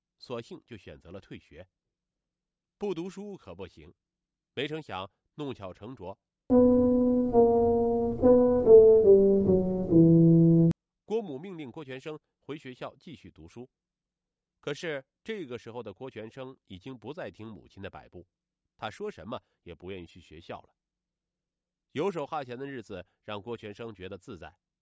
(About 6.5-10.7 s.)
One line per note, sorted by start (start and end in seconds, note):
6.50 7.32 B3
7.32 8.17 A#3
8.22 8.64 B3
8.65 9.03 A3
9.03 9.45 G3
9.46 9.88 F#3
9.90 10.71 E3